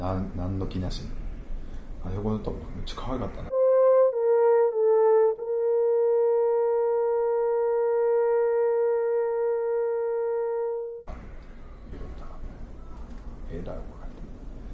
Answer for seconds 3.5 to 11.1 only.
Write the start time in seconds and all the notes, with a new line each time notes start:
3.50 C5
4.12 A#4
4.72 A4
5.38 A#4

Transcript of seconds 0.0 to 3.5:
あ、ん、なんの気なしに。あ、横におったらめっちゃ可愛かったな。